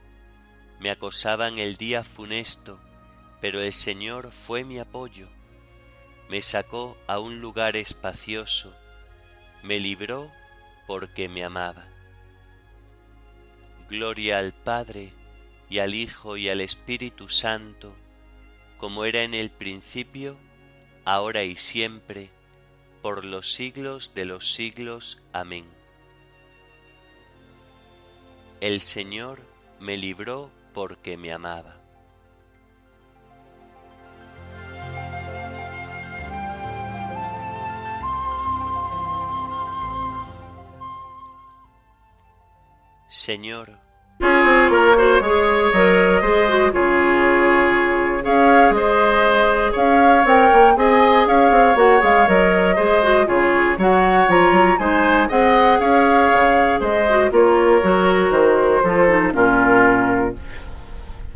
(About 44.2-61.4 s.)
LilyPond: <<
  \new Staff \with { instrumentName = "flute" } { \time 4/4 \tempo 4 = 119 cis''2. dis''4~ | dis''4 cis''2. | f''4 dis''2 f''4 | g''4 gis''4 f''4 fis''8 f''8 |
dis''2 cis''4 fis''4 | ais''4 gis''4 fis''4 f''4~ | f''4 dis''4 cis''2 | c''2 ais'2 | }
  \new Staff \with { instrumentName = "oboe" } { \time 4/4 gis'4 ais'8 c''8 cis''2 | c''4 gis'2. | cis''4 c''2 cis''4~ | cis''4 dis''4 cis''2~ |
cis''4 c''4 gis'4 cis''4~ | cis''4 c''4 dis''4 cis''4~ | cis''4 c''4 ais'2~ | ais'4 a'4 f'2 | }
  \new Staff \with { instrumentName = "clarinet" } { \time 4/4 f'4. fis'8 gis'4 ais'4 | gis'8 fis'8 f'2. | gis'1 | ais'4 gis'2 fis'8 gis'8 |
ais'4 gis'8 fis'8 f'4 fis'4 | f'4 dis'4 gis'2~ | gis'4. fis'8 f'4 fis'4~ | fis'4 f'8 dis'8 cis'2 | }
  \new Staff \with { instrumentName = "bassoon" } { \time 4/4 cis'8 c'8 ais4 gis4 fis4 | gis4 cis2. | cis'4 gis2 cis'4 | c'8 ais8 c'4 cis'8 c'8 ais8 gis8 |
fis4 gis4 cis4 fis4 | f8 fis8 gis4 c'4 cis'4 | cis4 gis4 ais4 fis4 | dis4 f4 ais,2 | }
>>